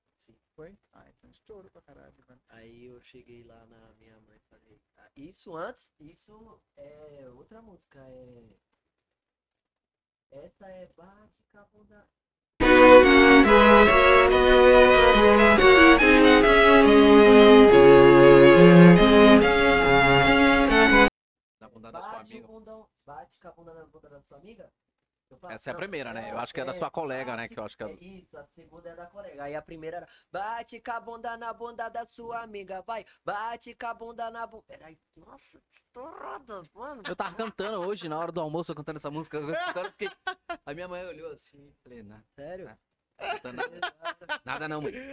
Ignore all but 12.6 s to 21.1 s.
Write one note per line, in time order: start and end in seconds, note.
12.60 13.02 B3
12.60 13.02 D#4
12.60 13.47 F#4
12.60 13.04 B4
13.02 13.44 A#3
13.02 13.46 C#4
13.02 13.44 F#5
13.44 13.86 G#3
13.44 13.88 G#4
13.44 13.85 B4
13.44 14.29 E5
13.85 14.32 A#3
13.85 15.16 F#4
13.85 14.28 C#5
14.30 14.94 B3
14.30 15.58 B4
14.30 15.36 D#5
14.94 15.13 A#3
15.13 15.56 G#3
15.13 15.57 G#4
15.38 15.58 E5
15.57 16.01 A#3
15.57 15.76 F#4
15.57 16.00 C#5
15.57 15.98 F#5
15.76 15.98 E4
15.98 16.43 C4
15.98 16.43 D#4
15.98 20.68 G#4
15.98 16.19 G#5
16.24 16.42 F#5
16.42 16.84 C#4
16.42 17.24 C#4
16.42 16.84 E5
16.84 17.69 G#3
16.84 17.70 D#5
17.24 17.66 C4
17.71 18.55 C#3
17.71 18.97 F4
17.71 18.95 C#5
18.55 18.97 F3
18.95 19.41 G#3
18.95 19.40 C4
18.95 19.38 D#5
19.41 19.84 C#4
19.41 21.08 C#4
19.41 20.69 F5
19.85 20.26 C#3
20.26 20.68 C#4
20.68 20.89 A3
20.68 20.90 A4
20.68 21.08 F#5
20.90 21.08 G#3
20.90 21.08 B4